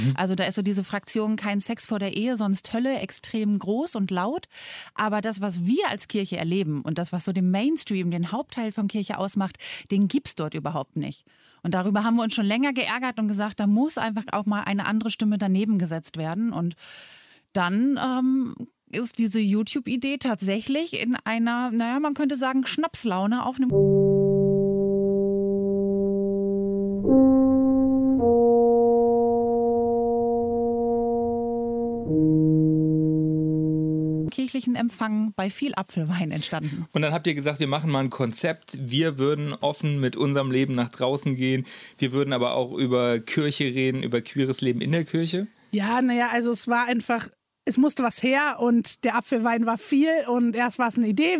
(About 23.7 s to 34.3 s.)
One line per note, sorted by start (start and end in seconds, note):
23.70 27.03 G3
27.07 28.18 C4
28.18 32.05 A#3
32.05 34.28 D#3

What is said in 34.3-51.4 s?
kirchlichen Empfang bei viel Apfelwein entstanden. Und dann habt ihr gesagt, wir machen mal ein Konzept. Wir würden offen mit unserem Leben nach draußen gehen. Wir würden aber auch über Kirche reden, über queeres Leben in der Kirche. Ja, naja, also es war einfach, es musste was her und der Apfelwein war viel und erst war es eine Idee,